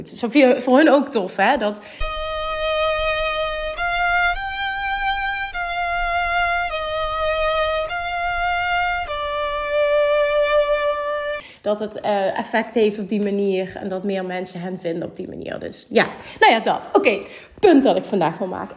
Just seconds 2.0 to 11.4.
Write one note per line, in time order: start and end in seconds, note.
2.00 3.75 D#5
3.77 4.35 F5
4.35 5.52 G5
5.53 6.70 F5
6.70 7.87 D#5
7.89 9.06 F5
9.06 11.40 D5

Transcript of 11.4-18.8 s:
dat het uh, effect heeft op die manier. En dat meer mensen hen vinden op die manier. Dus ja, nou ja, dat. Oké, punt dat ik vandaag wil maken.